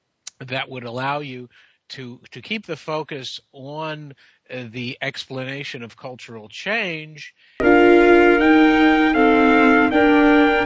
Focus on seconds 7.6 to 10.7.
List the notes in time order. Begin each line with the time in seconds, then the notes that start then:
7.60 D4 F4 A#4 F5
8.38 D#4 G5
9.13 C4 A4 F5
9.90 D4 A#4 G5